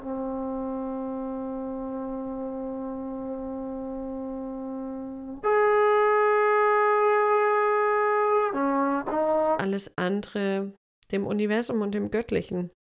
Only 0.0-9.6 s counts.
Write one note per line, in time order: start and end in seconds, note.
0.00 5.43 C4
5.43 8.53 G#4
8.53 9.05 C#4
9.10 9.59 D#4